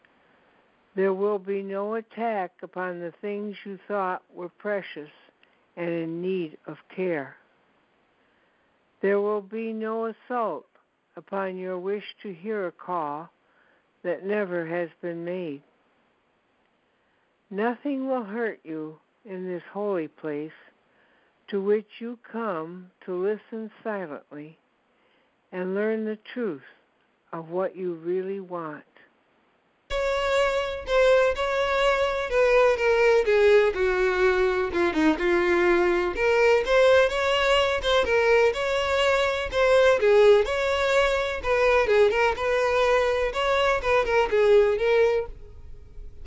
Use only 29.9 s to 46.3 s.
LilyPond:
\new Staff \with { instrumentName = "violin" } { \time 4/4 \tempo 4 = 125 cis''2 c''4 cis''4~ | cis''4 b'4 ais'4 gis'4 | fis'2 f'8 dis'8 f'4~ | f'4 ais'4 c''4 cis''4~ |
cis''8 c''8 ais'4 cis''2 | c''4 gis'4 cis''2 | b'4 gis'8 ais'8 b'2 | cis''4 b'8 ais'8 gis'4 ais'4 | }